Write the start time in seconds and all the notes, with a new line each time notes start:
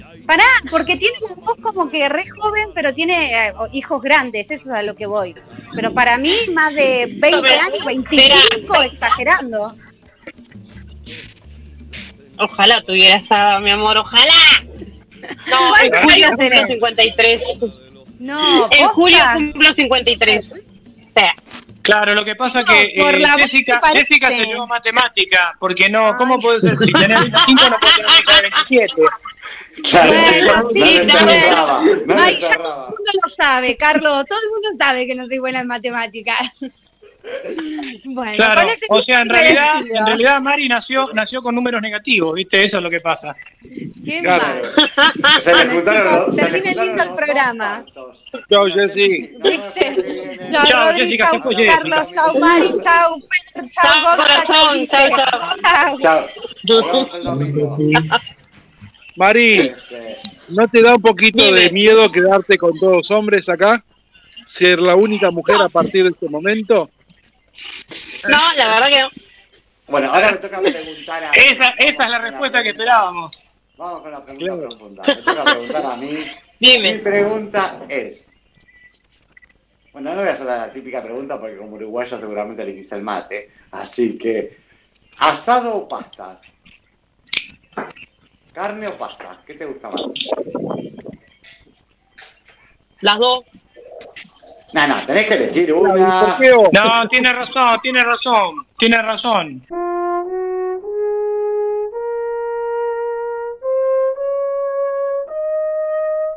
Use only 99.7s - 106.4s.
99.70 F4
100.25 F#4
100.82 G#4
101.92 A#4
103.61 C5
104.15 C#5
105.27 D#5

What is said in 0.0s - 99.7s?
Pará, porque tiene la voz como que re joven, pero tiene eh, hijos grandes, eso es a lo que voy. Pero para mí, más de 20 Pero- años, 25, exagerando. Ojalá tuviera esa, mi amor, ojalá. No, en ¿Cuántos julio cumplo tenés? 53. No, En posta. julio cumplo 53. O sea, Claro, lo que pasa No, que por eh, Jessica. Jessica se llevó matemática, porque no, ¿cómo puede ser? Si tenés 25 no puede tener hija de 27. Claro, Bueno, no sí, cerraba, no Ay, ya todo el mundo lo sabe, Carlos. Todo el mundo sabe que no soy buena en matemáticas. Bueno, Claro, o sea, en realidad, en realidad Mari nació, nació con números negativos, ¿viste? Eso es lo que pasa. Qué Claro. mal. Se le Bueno, chicos, juntaron lindo el programa. Chao, Jessy. Chao, Jessica, Jessica. Carlos, chao, Mari, chao, Pedro, chao, Chao, Gonza, chao, corazón, Mari, Este, ¿no te da un poquito Dime. de miedo quedarte con todos los hombres acá? ¿Ser la única mujer a partir de este momento? no, la verdad que no. Bueno, ahora me toca preguntar a Esa, esa es la respuesta que esperábamos. Vamos con la pregunta profunda. Me toca preguntar a mí. Mi Dime. pregunta es. Bueno, no voy a hacer la típica pregunta porque como uruguaya seguramente le quise el mate. Así que, ¿asado o pastas? ¿Carne o pasta? ¿Qué te gusta más? Las dos. No, no, tenés que elegir ¿Por una. No, tiene razón, tiene razón, tiene razón.